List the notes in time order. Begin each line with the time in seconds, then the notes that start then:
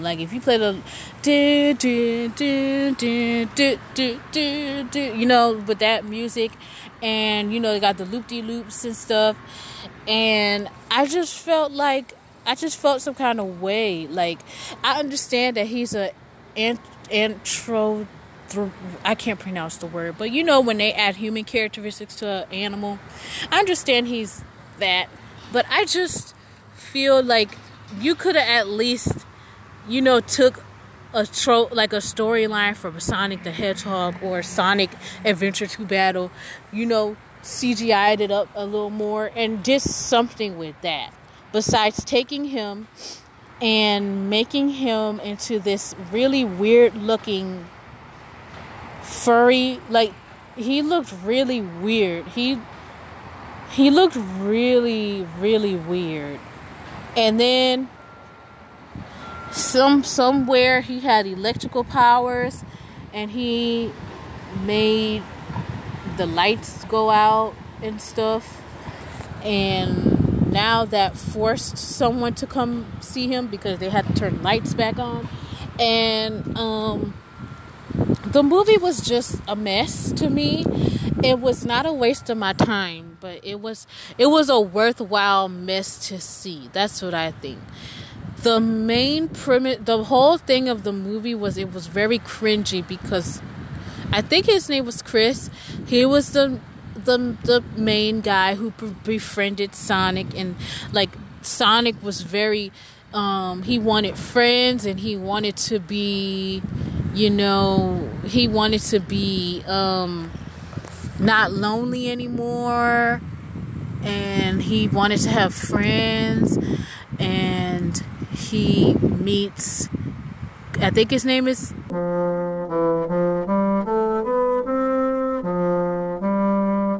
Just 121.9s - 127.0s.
121.90 F3
122.68 E3
123.08 F3
123.46 G3
123.84 A3
124.23 B3
124.65 C4
125.42 F3
126.20 G3